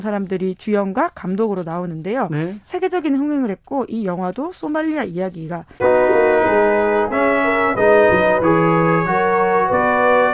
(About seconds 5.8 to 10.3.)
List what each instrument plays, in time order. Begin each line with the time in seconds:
5.80 tuba B3, trombone D#4, horn F#4, trumpet B4
6.12 tuba A#3
6.43 tuba G#3, horn G#4
7.09 tuba C#4, trombone C#4, trumpet E5
7.44 horn A#4
7.74 tuba G#3, trombone D#4, horn B4, trumpet D#5
8.10 tuba F#3
8.40 tuba E3, trombone G#4, trumpet C#5
9.05 tuba F#3, trombone F#4, horn A#4
9.67 tuba B3, horn B4, trumpet D5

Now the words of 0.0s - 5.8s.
사람들이 주연과 감독으로 나오는데요. 네. 세계적인 흥행을 했고 이 영화도 소말리아 이야기가